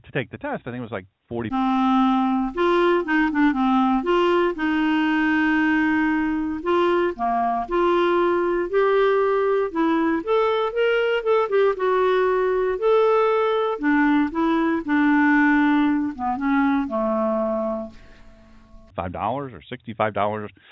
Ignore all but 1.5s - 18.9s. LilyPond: \new Staff \with { instrumentName = "clarinet" } { \time 4/4 \tempo 4 = 117 c'2 f'4 dis'8 d'8 | c'4 f'4 dis'2~ | dis'2 f'4 ais4 | f'2 g'2 |
e'4 a'4 ais'4 a'8 g'8 | fis'2 a'2 | d'4 e'4 d'2~ | d'8 b8 cis'4 a2 | }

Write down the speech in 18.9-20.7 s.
five dollars or sixty five dollars.